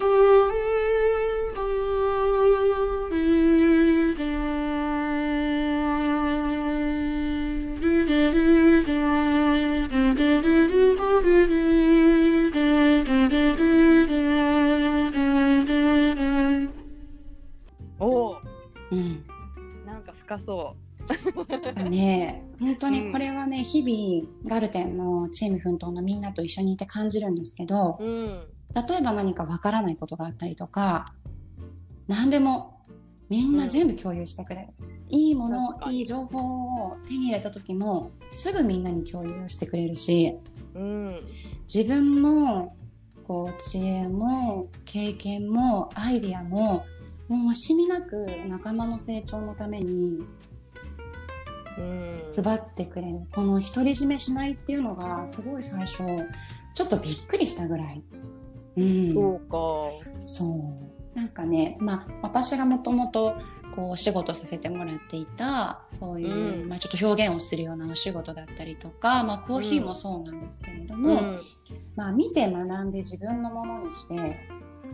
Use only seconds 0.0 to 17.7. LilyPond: \new Staff \with { instrumentName = "viola" } { \time 4/4 \tempo 4 = 115 g'4 a'2 g'4~ | g'2 e'2 | d'1~ | d'2. e'8 d'8 |
e'4 d'2 c'8 d'8 | e'8 fis'8 g'8 f'8 e'2 | d'4 c'8 d'8 e'4 d'4~ | d'4 cis'4 d'4 cis'4 | }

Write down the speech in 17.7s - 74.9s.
おお。うん。なんか深そがね、本当にこれはね、日々ガルテンのチーム奮闘のみんなと一緒にいて感じるんですけど、ううん。例えば何かわからないことがあったりとか、何でもみんな全部共有してくれる。いいものいい情報を手に入れた時も、すぐみんなに共有してくれるし、うん。自分のこう知恵も経験もアイディアももう惜しみなく仲間の成長のためにうん。配ってくれる。この独り占めしないっていうのがすごい最初ちょっとびっくりしたぐらい。うん、そうか。そう。なんかね、まあ、私がもともと、こう、お仕事させてもらっていた、そういう、うん。まあ、ちょっと表現をするようなお仕事だったりとか、まあ、コーヒーもそうなんですけれどうも、ん。まあ、見て学んで自分のものにして、